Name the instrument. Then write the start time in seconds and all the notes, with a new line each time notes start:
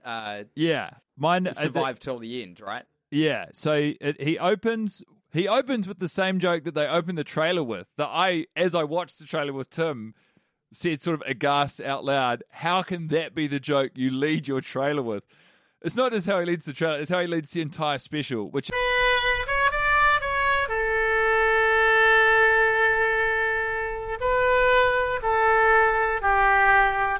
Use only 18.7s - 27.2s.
oboe
18.71 B4
19.47 C#5
19.71 D5
20.20 C#5
20.68 A4
24.20 B4
25.22 A4
26.21 G4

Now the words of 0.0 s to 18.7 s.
uh, Yeah, mine uh, survived till the end, right? Yeah, so it, he opens he opens with the same joke that they opened the trailer with. That I, as I watched the trailer with Tim, said sort of aghast out loud, "How can that be the joke you lead your trailer with?" It's not just how he leads the trailer; it's how he leads the entire special, which